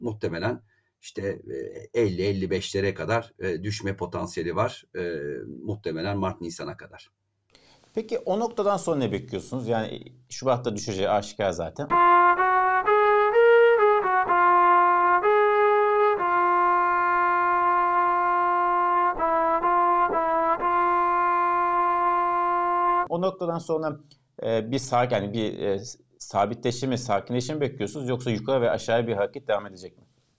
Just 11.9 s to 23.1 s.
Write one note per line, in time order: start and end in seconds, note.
11.90 12.37 F4
12.37 12.84 F#4
12.86 13.32 G#4
13.32 13.78 A#4
13.78 14.02 G#4
14.02 14.26 F#4
14.27 15.22 F4
15.22 16.17 G#4
16.17 19.15 F4
19.18 19.61 E4
19.61 20.09 F4
20.11 20.59 E4
20.59 23.07 F4